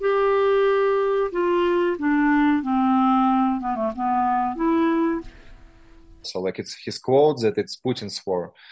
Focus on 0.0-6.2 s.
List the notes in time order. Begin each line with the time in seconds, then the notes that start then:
0.00 G4
1.31 F4
1.98 D4
2.62 C4
3.60 B3
3.75 A3
3.95 B3
4.55 E4